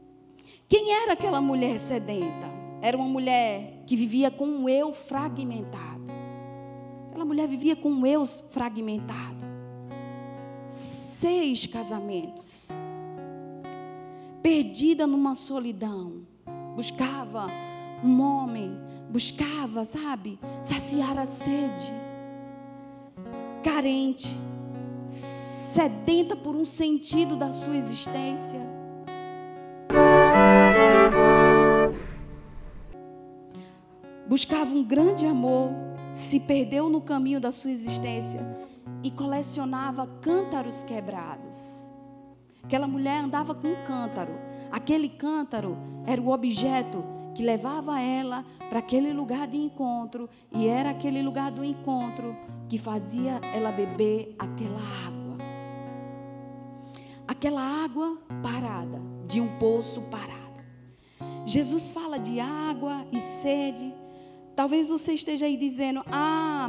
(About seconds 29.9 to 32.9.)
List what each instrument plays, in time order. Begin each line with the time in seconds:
29.90 cello D3, trombone D4, violin F#4, trumpet D5
30.32 cello G3, violin B4, trumpet E5
30.72 cello A3, trombone C#4, violin A4
30.91 violin G4
31.11 cello D3, trombone A3, violin F#4, trumpet D5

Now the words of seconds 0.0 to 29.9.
Quem era aquela mulher sedenta? Era uma mulher que vivia com um eu fragmentado. Aquela mulher vivia com um eu fragmentado. Seis casamentos. Perdida numa solidão buscava um homem, buscava, sabe, saciar a sede, carente, sedenta por um sentido da sua existência.